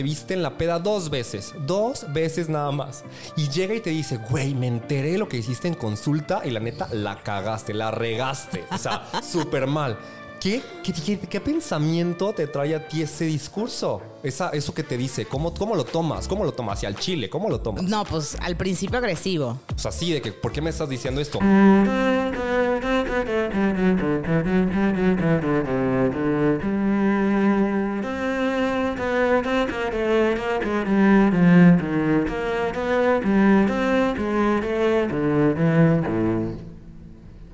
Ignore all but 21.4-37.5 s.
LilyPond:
\new Staff \with { instrumentName = "cello" } { \time 4/4 \tempo 4 = 127 g4 c'4 b4 c'8 b8 | a8 g8 fis8 d8 e8 fis8 g8 fis8 | e8 d8 c4 d4 g4~ | g2 c'2 |
b4 c'8 ais8 a4 ais8 gis8 | g4 f4 dis4 ais4 | b4 g4 c'4 gis4 | a4 d4 e4 a,4 | }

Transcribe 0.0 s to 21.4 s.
viste en la peda dos veces, dos veces nada más. Y llega y te dice, güey, me enteré de lo que hiciste en consulta y la neta la cagaste, la regaste. O sea, súper mal. ¿Qué, qué, qué- qué pensamiento te trae a ti ese discurso? Esa, eso que te dice, ¿cómo, ¿cómo lo tomas? ¿Cómo lo tomas? ¿Y al chile? ¿Cómo lo tomas? No, pues al principio agresivo. O sea, sí, de que, ¿por qué me estás diciendo esto?